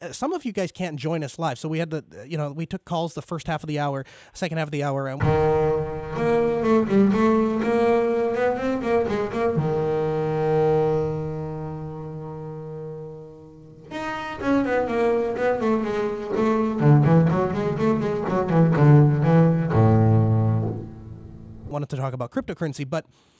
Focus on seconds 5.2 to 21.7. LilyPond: \new Staff \with { instrumentName = "double bass" } { \time 4/4 \tempo 4 = 124 dis2 ais4 a8 g8 | a4 ais4. b8 c'8 ais8 | gis8 ais8 dis2.~ | dis1~ |
dis2 dis'4 cis'8 b8 | ais4 b8 a8 gis4 a4 | d8 e8 fis8 gis8 a8 gis8 fis8 e8 | d4 e4 a,2 | }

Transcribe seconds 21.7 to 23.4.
wanted to talk about cryptocurrency, but